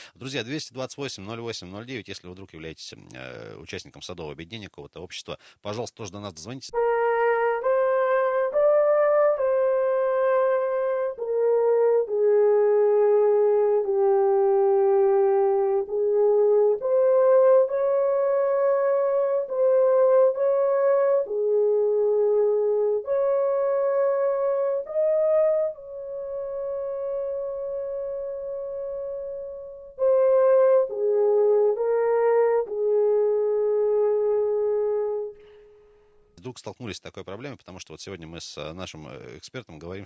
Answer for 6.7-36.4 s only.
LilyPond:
\new Staff \with { instrumentName = "horn" } { \time 4/4 \tempo 4 = 67 ais'4 c''4 d''4 c''4~ | c''4 ais'4 gis'2 | g'2~ g'16 gis'4 c''8.~ | c''16 cis''2 c''4 cis''8.~ |
cis''16 gis'2 cis''4.~ cis''16~ | cis''16 dis''4 cis''2~ cis''8.~ | cis''2 c''4 gis'4 | ais'4 gis'2. | }